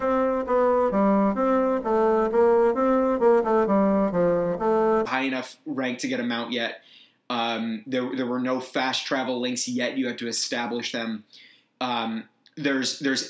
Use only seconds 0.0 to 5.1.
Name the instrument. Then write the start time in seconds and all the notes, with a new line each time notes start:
bassoon
0.00 C4
0.47 B3
0.91 G3
1.34 C4
1.84 A3
2.31 A#3
2.74 C4
3.19 A#3
3.44 A3
3.66 G3
4.11 F3
4.58 A3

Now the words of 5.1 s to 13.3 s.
high enough rank to get a mount yet um, there, there were no fast travel links yet. You had to establish them. Um, there's there's